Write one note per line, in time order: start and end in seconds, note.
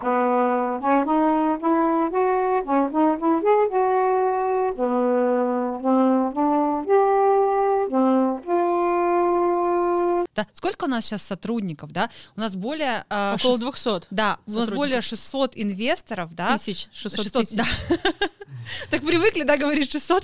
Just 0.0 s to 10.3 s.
0.01 0.80 B3
0.80 1.04 C#4
1.04 1.57 D#4
1.59 2.09 E4
2.09 2.62 F#4
2.63 2.89 C#4
2.91 3.17 D#4
3.18 3.42 E4
3.42 3.67 G#4
3.67 4.73 F#4
4.75 5.80 B3
5.80 6.32 C4
6.32 6.84 D4
6.84 7.87 G4
7.87 8.40 C4
8.43 10.26 F4